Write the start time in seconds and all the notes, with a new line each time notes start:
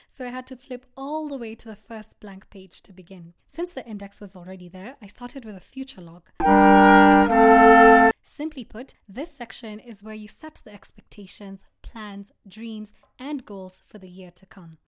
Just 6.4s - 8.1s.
6.40 G3 D4 A#4 G5
7.26 A3 C4 A4 F5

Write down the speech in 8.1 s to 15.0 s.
Simply put, this section is where you set the expectations, plans, dreams, and goals for the year to come.